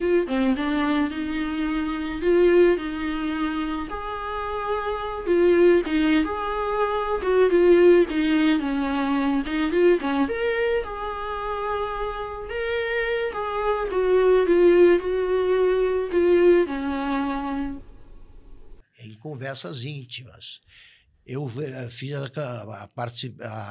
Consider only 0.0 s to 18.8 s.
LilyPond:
\new Staff \with { instrumentName = "viola" } { \time 4/4 \tempo 4 = 108 f'8 c'8 d'4 dis'2 | f'4 dis'2 gis'4~ | gis'4. f'4 dis'8. gis'8.~ | gis'4 fis'8 f'4 dis'4 cis'8~ |
cis'4 dis'8 f'8 cis'8 ais'4 gis'8~ | gis'2~ gis'8 ais'4. | gis'4 fis'4 f'4 fis'4~ | fis'4 f'4 cis'2 | }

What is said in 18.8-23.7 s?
em conversas íntimas. Eu eh, fiz a, a,